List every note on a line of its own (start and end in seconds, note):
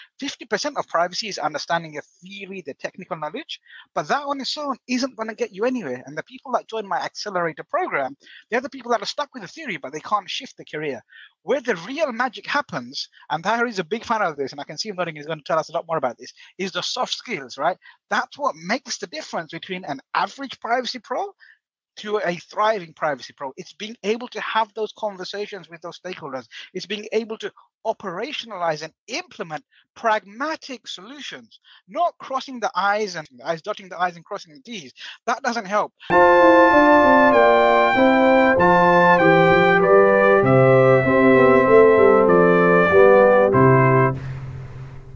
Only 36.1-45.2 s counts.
36.10 36.40 F4
36.10 37.94 F4
36.10 36.70 C5
36.10 37.32 A5
36.40 36.71 E4
36.70 37.03 D4
36.70 37.94 D5
37.03 37.32 C4
37.32 37.94 A#3
37.32 38.56 G5
37.94 38.57 C4
37.94 38.56 E4
37.94 39.79 C5
38.57 39.18 F3
38.57 39.20 F4
38.57 39.18 A5
39.18 39.49 E3
39.18 41.04 G4
39.18 39.80 G5
39.49 39.80 F3
39.79 40.42 G3
39.79 40.41 B4
39.79 40.44 D5
40.41 41.04 C3
40.41 41.03 C5
40.41 42.27 E5
41.04 41.35 C4
41.04 42.90 C4
41.04 41.66 G4
41.35 41.66 B3
41.66 41.97 A3
41.66 42.89 A4
41.97 42.26 G3
42.26 42.88 F3
42.26 43.51 D5
42.90 43.52 G3
42.90 43.51 B3
42.90 44.16 G4
43.51 44.15 C3
43.51 44.13 E4
43.51 44.14 C5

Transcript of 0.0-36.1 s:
50% of privacy is understanding the theory, the technical knowledge, but that on its own isn't going to get you anywhere. And the people that join my accelerator program, they're the people that are stuck with the theory, but they can't shift the career. Where the real magic happens, and Tahir is a big fan of this, and I can see him nodding, he's going to tell us a lot more about this, is the soft skills, right? That's what makes the difference between an average privacy pro to a thriving privacy pro. It's being able to have those conversations with those stakeholders. It's being able to operationalize and implement pragmatic solutions, not crossing the I's and I's, dotting the I's and crossing the T's. That doesn't help.